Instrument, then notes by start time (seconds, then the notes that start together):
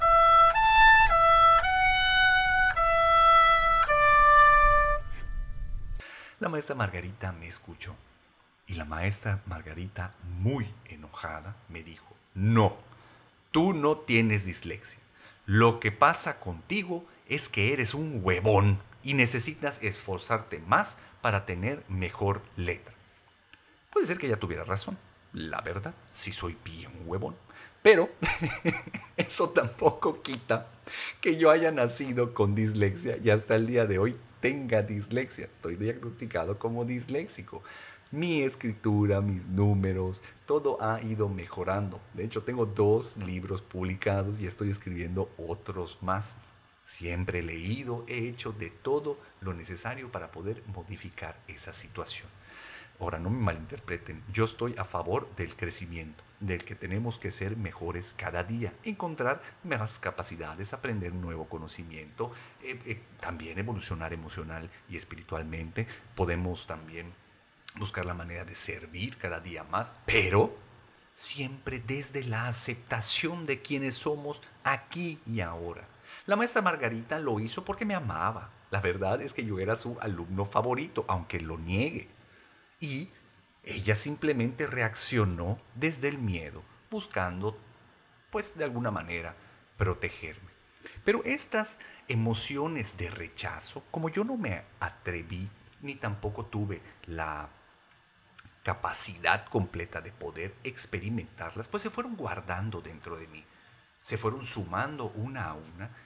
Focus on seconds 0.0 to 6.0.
oboe
0.00 E5
0.54 A5
1.09 E5
1.62 F#5
2.75 E5
3.87 D5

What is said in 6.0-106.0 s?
La maestra Margarita me escuchó y la maestra Margarita, muy enojada, me dijo, no, tú no tienes dislexia. Lo que pasa contigo es que eres un huevón y necesitas esforzarte más para tener mejor letra. Puede ser que ella tuviera razón, la verdad, sí soy bien huevón. Pero eso tampoco quita que yo haya nacido con dislexia y hasta el día de hoy tenga dislexia. Estoy diagnosticado como disléxico. Mi escritura, mis números, todo ha ido mejorando. De hecho, tengo dos libros publicados y estoy escribiendo otros más. Siempre he leído, he hecho de todo lo necesario para poder modificar esa situación. Ahora, no me malinterpreten, yo estoy a favor del crecimiento, del que tenemos que ser mejores cada día, encontrar más capacidades, aprender nuevo conocimiento, eh, eh, también evolucionar emocional y espiritualmente. Podemos también buscar la manera de servir cada día más, pero siempre desde la aceptación de quienes somos aquí y ahora. La maestra Margarita lo hizo porque me amaba. La verdad es que yo era su alumno favorito, aunque lo niegue y ella simplemente reaccionó desde el miedo, buscando, pues de alguna manera, protegerme. Pero estas emociones de rechazo, como yo no me atreví, ni tampoco tuve la capacidad completa de poder experimentarlas, pues se fueron guardando dentro de mí, se fueron sumando una a una